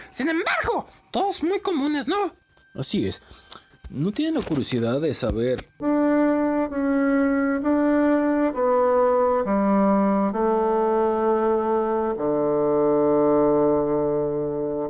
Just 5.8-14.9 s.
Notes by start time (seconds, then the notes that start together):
5.80 D4
6.69 C#4
7.62 D4
8.53 B3
9.44 G3
10.32 A3
12.17 D3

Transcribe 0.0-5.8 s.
Sin embargo, todos muy comunes, ¿no? Así es. ¿No tienen la curiosidad de saber?